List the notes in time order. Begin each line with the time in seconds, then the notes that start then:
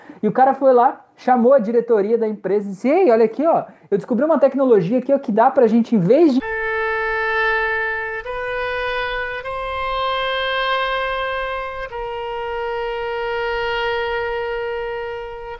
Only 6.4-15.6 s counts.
6.40 A4
8.25 B4
9.43 C5
11.90 A#4